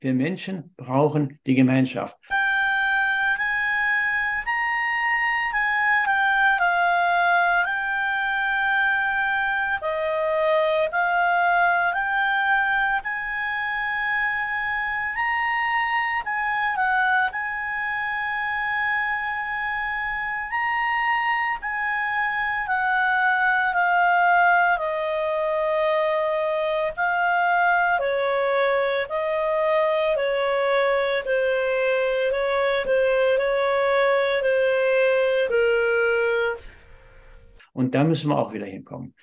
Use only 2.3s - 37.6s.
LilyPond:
\new Staff \with { instrumentName = "clarinet" } { \time 4/4 \tempo 4 = 56 g''4 gis''4 ais''4 gis''8 g''8 | f''4 g''2 dis''4 | f''4 g''4 gis''2 | ais''4 gis''8 fis''8 gis''2~ |
gis''4 ais''4 gis''4 fis''4 | f''4 dis''2 f''4 | cis''4 dis''4 cis''4 c''4 | cis''8 c''8 cis''4 c''4 ais'4 | }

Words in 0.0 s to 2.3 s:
Wir Menschen brauchen die Gemeinschaft.